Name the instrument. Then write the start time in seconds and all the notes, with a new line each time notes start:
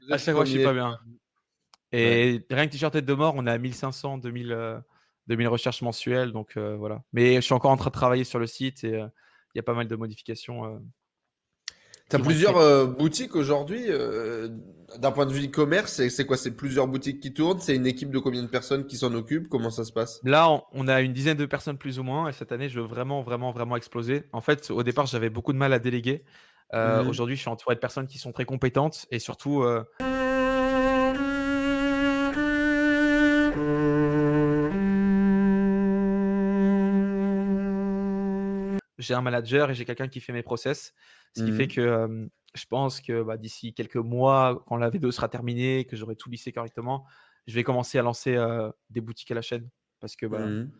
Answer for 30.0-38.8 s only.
cello
30.00 C4
31.15 C#4
32.34 D4
33.54 D3
34.70 G3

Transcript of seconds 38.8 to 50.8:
j'ai un manager et j'ai quelqu'un qui fait mes process, ce qui Mhm. fait que euh, je pense que bah, d'ici quelques mois, quand la V2 sera terminée, que j'aurai tout lissé correctement, je vais commencer à lancer euh, des boutiques à la chaîne, parce que bah,